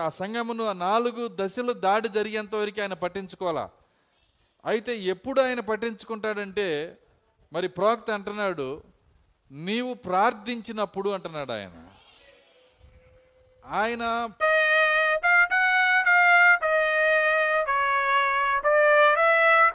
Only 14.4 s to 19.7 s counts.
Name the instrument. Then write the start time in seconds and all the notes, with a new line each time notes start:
trumpet
14.40 D#5
15.22 F5
15.50 F#5
16.04 F5
16.61 D#5
17.66 C#5
18.63 D5
19.16 E5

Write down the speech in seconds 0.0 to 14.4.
ఆ సంఘమును ఆ నాలుగు దశలు దాడి జరిగేంత వరకు ఆయన పట్టించుకోవాలా? అయితే ఎప్పుడు ఆయన పట్టించుకుంటాడంటే మరి ప్రవక్త అంటున్నాడు నీవు ప్రార్థించినప్పుడు అంటున్నాడు ఆయన. ఆయన